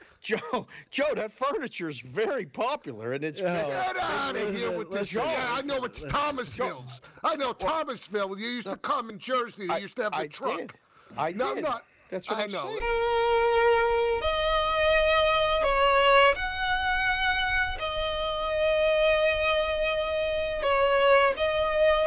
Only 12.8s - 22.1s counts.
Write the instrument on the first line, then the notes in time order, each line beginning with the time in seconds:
violin
12.80 A#4
14.21 D#5
15.63 C#5
16.35 F#5
17.79 D#5
20.62 C#5
21.36 D#5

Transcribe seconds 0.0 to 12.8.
Joe, Joe, that furniture is very popular, and it's Get out of here with this. Joe, Yeah, I know it's Thomasville's. I know Thomasville. You used to come in Jersey. I- used to have the I truck. did. I no, did. No, That's what I I'm know, saying.